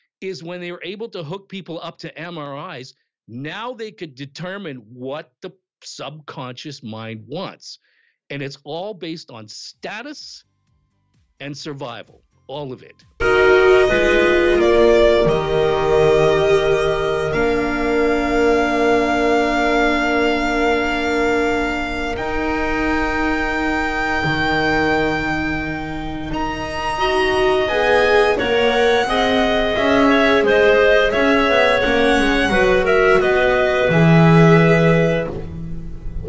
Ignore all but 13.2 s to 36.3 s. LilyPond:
<<
  \new Staff \with { instrumentName = "violin" } { \time 4/4 \tempo 4 = 87 dis''2 d''4 dis''4~ | dis''2 f''2~ | f''1~ | f''4 g''2.~ |
g''2. ais''4~ | ais''4 gis''4 fis''2 | e''4 dis''4 e''4 fis''4~ | fis''8 e''8 dis''4 e''2 | }
  \new Staff \with { instrumentName = "clarinet" } { \time 4/4 ais'4 b'4 ais'2~ | ais'1~ | ais'1~ | ais'1~ |
ais'1 | dis''2 cis''4 dis''4~ | dis''8 cis''8 c''4 cis''2 | b'8 ais'8 b'2. | }
  \new Staff \with { instrumentName = "viola" } { \time 4/4 fis'4 f'2 g'4~ | g'2 d'2~ | d'1~ | d'4 dis'2.~ |
dis'1 | fis'4 gis'4 ais'4 gis'4~ | gis'2. cis'4 | fis'2 gis'2 | }
  \new Staff \with { instrumentName = "double bass" } { \time 4/4 dis'4 gis4 ais4 dis4~ | dis2 ais2~ | ais1~ | ais4 dis'2. |
dis2. dis'4~ | dis'4 b4 ais4 c'4 | cis'4 gis4 cis'8 b8 ais8 gis8 | fis4 b4 e2 | }
>>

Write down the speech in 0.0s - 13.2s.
is when they were able to hook people up to MRIs, now they could determine what the subconscious mind wants. And it's all based on status and survival, all of it.